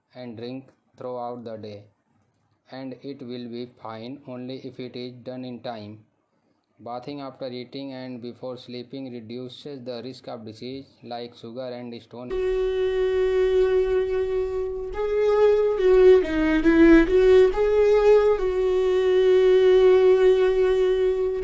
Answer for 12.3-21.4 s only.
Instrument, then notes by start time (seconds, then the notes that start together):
viola
12.30 F#4
14.93 G#4
15.78 F#4
16.22 D#4
16.63 E4
17.07 F#4
17.53 G#4
18.38 F#4